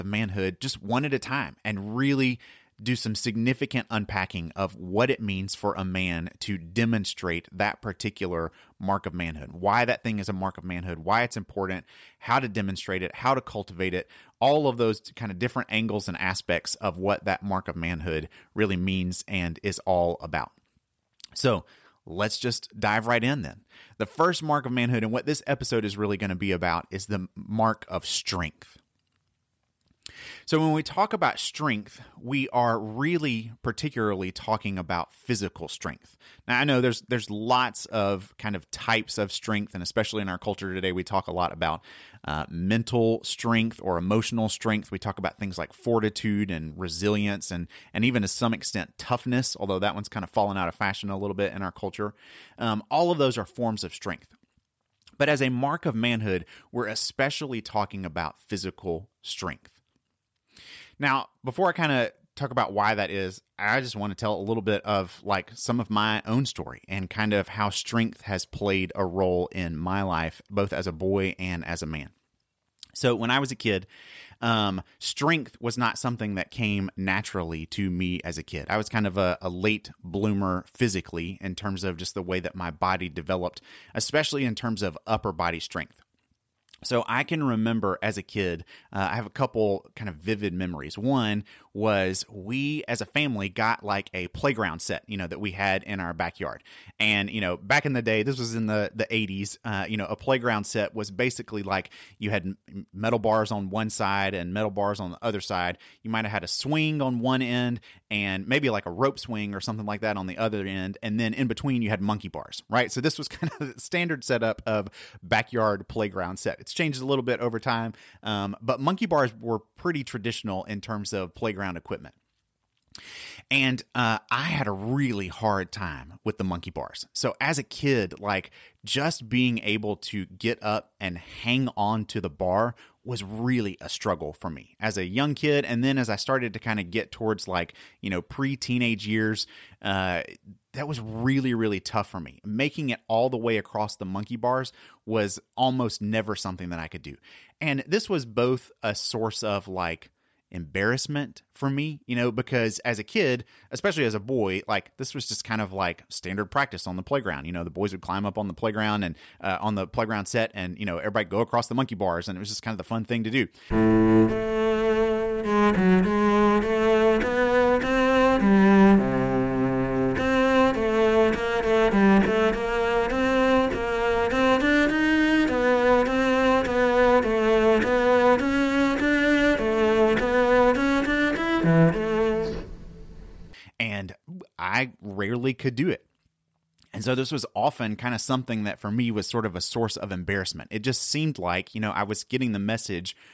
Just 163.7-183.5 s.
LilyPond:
\new Staff \with { instrumentName = "cello" } { \time 4/4 \tempo 4 = 102 a,4 a2 gis8 fis8 | gis4 a4 b4 c'4 | g4 c2 c'4 | a4 ais8 a8 g8 a8 ais4 |
c'4 ais4 c'8 d'8 dis'4 | b4 c'4 b4 a4 | b4 cis'4 d'4 a4 | b4 cis'8 d'8 e'8 e8 a4 | }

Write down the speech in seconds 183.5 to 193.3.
And I rarely could do it. And so this was often kind of something that for me was sort of a source of embarrassment. It just seemed like, you know, I was getting the message